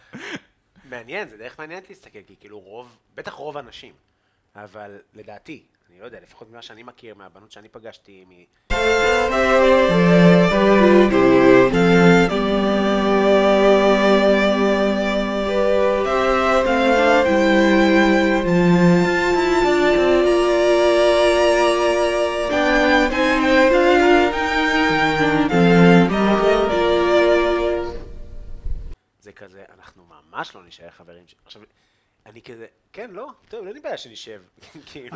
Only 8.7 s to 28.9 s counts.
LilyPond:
<<
  \new Staff \with { instrumentName = "violin" } { \time 4/4 \tempo 4 = 100 f''4 e''8 d''2~ d''8 | c''4 f''4 d''2~ | d''1~ | d''16 e''4 f''4 g''4.~ g''16~ |
g''16 a''2. ais''8.~ | ais''2. g''4 | gis''8 g''8 f''4 g''2 | f''4 dis''4 d''2 | }
  \new Staff \with { instrumentName = "violin" } { \time 4/4 c''2. b'4 | g'4 a'4 g'2~ | g'2.~ g'16 b'8.~ | b'16 c''2.~ c''8.~ |
c''2~ c''16 d''4.~ d''16~ | d''1 | c''4. ais'2~ ais'8 | a'4 ais'2. | }
  \new Staff \with { instrumentName = "viola" } { \time 4/4 a'4 g'4 a'4 g'8 f'8 | e'4 c'4 b2~ | b2.~ b16 g'8.~ | g'4~ g'16 c'8 d'8 e'4.~ e'16~ |
e'16 f'2.~ f'8.~ | f'2. d'4 | dis'4 f'4 dis'4. d'8 | c'4 g'4 f'2 | }
  \new Staff \with { instrumentName = "cello" } { \time 4/4 a8 b8 c'4 f4 g4 | c4 f4 g2~ | g1~ | g16 c'4 a4 g4.~ g16~ |
g16 f4 f'8 e'8 d'8 c'8 ais8.~ | ais2. b4 | c'4 d'4 dis'4 dis4 | f4 g8 a8 ais2 | }
>>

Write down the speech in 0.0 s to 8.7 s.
מעניין, זה דרך מעניינת להסתכל, כי כאילו רוב, בטח רוב הנשים, אבל לדעתי, אני לא יודע, לפחות ממה שאני מכיר, מהבנות שאני פגשתי, מ-